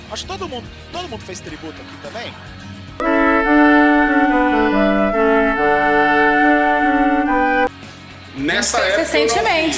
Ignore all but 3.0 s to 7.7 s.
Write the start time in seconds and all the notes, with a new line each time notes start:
3.00 C#4 E4 A4 E5
3.43 D4 F#5
4.06 C#4
4.29 B3 B4
4.50 A3
4.70 G3 E5
5.12 A3 C#4 A4
5.55 D3 D4 F#5
6.41 D4
6.82 C#4
7.25 B3 B4 G5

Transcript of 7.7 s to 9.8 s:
Nessa época eu não recentemente.